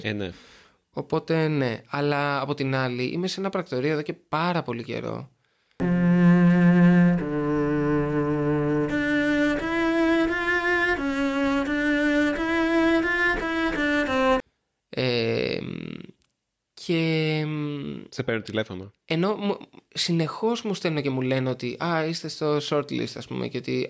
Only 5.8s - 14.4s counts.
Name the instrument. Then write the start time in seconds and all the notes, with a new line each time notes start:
cello
5.80 F3
7.19 D3
8.89 D4
9.59 E4
10.28 F4
10.97 C#4
11.66 D4
12.36 E4
13.03 F4
13.40 E4
13.76 D4
14.07 C4